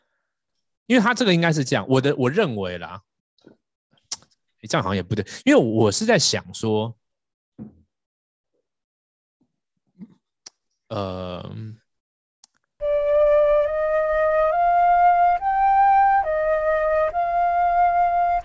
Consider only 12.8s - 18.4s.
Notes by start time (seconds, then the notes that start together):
12.80 D5
13.66 D#5
14.51 F5
15.39 G5
16.23 D#5
17.12 F5